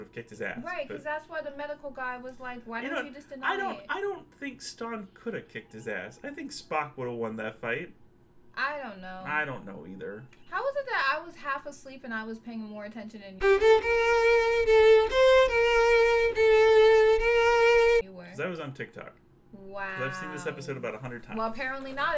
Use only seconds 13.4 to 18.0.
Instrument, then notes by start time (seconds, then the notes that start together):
violin
13.41 G4
13.60 A4
13.82 A#4
14.65 A4
15.10 C5
15.48 A#4
16.35 A4
17.19 A#4